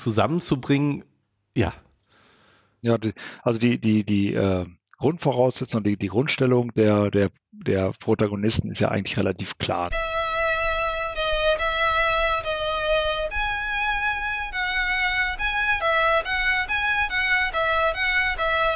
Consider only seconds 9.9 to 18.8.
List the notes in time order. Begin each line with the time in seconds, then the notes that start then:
9.91 E5
11.15 D#5
11.58 E5
12.43 D#5
13.30 G#5
14.52 F#5
15.38 G#5
15.80 E5
16.24 F#5
16.68 G#5
17.09 F#5
17.53 E5
17.94 F#5
18.37 E5